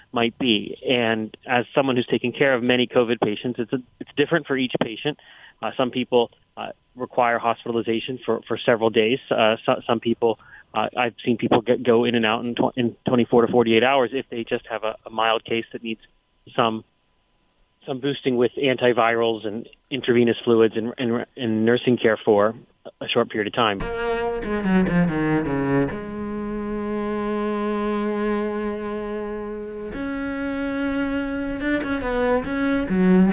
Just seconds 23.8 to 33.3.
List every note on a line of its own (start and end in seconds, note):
23.80 24.42 A#3
24.43 24.64 G#3
24.64 24.85 F#3
24.88 25.08 F3
25.08 25.45 D#3
25.45 25.88 C#3
25.90 29.92 G#3
29.93 31.60 C#4
31.60 31.81 D4
31.83 32.01 C#4
32.01 32.44 B3
32.44 32.87 C#4
32.89 33.31 F#3